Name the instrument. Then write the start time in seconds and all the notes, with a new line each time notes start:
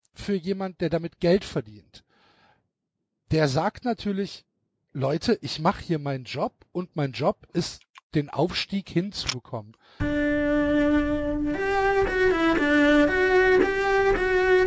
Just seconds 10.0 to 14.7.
cello
10.00 D4
11.54 G4
12.07 F#4
12.31 E4
12.58 D4
13.08 F#4
13.62 G4
14.16 F#4